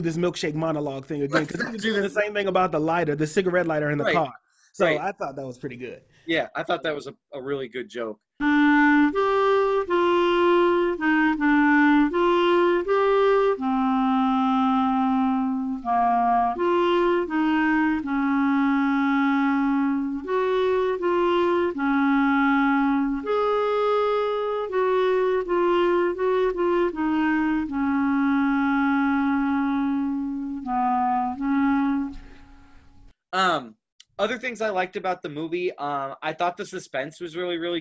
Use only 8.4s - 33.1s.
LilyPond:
\new Staff \with { instrumentName = "clarinet" } { \time 4/4 \tempo 4 = 81 d'4 g'4 f'4. dis'8 | d'4 f'4 g'4 c'4~ | c'2 ais4 f'4 | dis'4 cis'2. |
fis'4 f'4 cis'2 | gis'2 fis'4 f'4 | fis'8 f'8 dis'4 cis'2~ | cis'2 b4 cis'4 | }